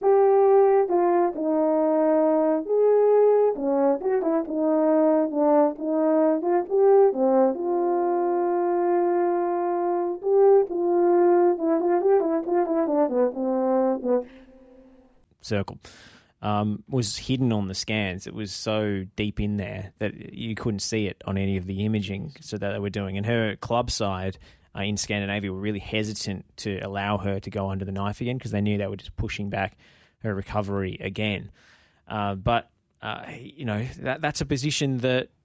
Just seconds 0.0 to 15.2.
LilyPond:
\new Staff \with { instrumentName = "horn" } { \time 4/4 \tempo 4 = 135 g'2 f'4 dis'4~ | dis'2 gis'2 | cis'4 fis'8 e'8 dis'2 | d'4 dis'4. f'8 g'4 |
c'4 f'2.~ | f'2. g'4 | f'2 e'8 f'8 g'8 e'8 | f'8 e'8 d'8 b8 c'4. b8 | }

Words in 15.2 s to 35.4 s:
circle. Um, was hidden on the scans. It was so deep in there that you couldn't see it on any of the imaging so that they were doing. And her club side uh, in Scandinavia were really hesitant to allow her to go under the knife again because they knew they were just pushing back her recovery again. Uh, but uh, you know that that's a position that